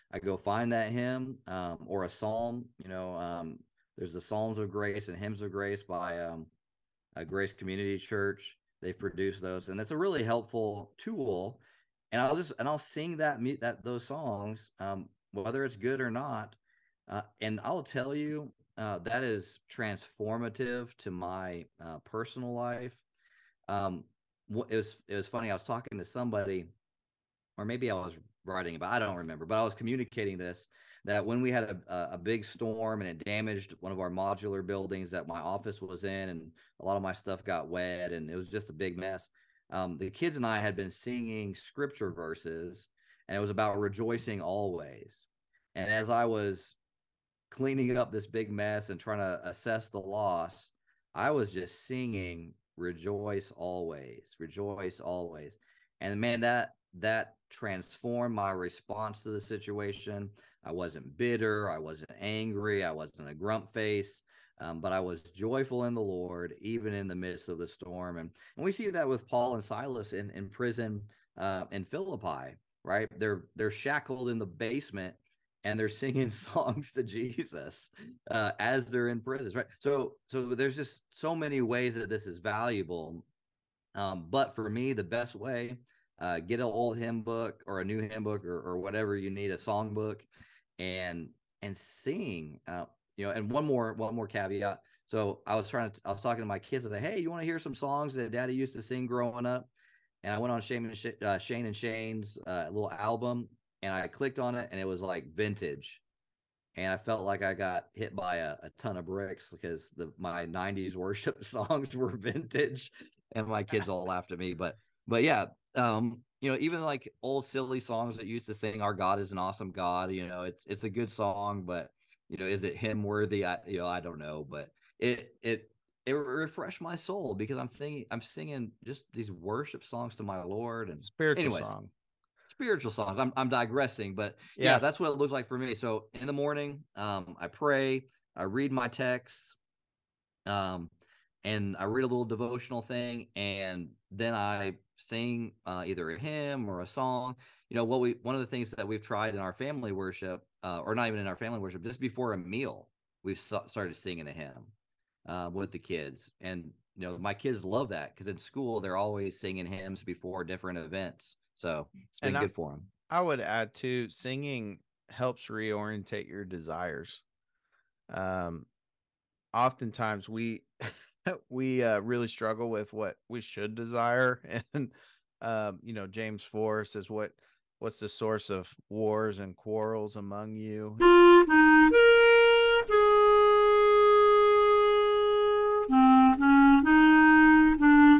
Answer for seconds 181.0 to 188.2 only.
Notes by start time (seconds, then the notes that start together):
181.00 F4
181.46 D#4
181.90 A#4
182.88 G#4
185.88 C4
186.37 C#4
186.82 D#4
187.78 D4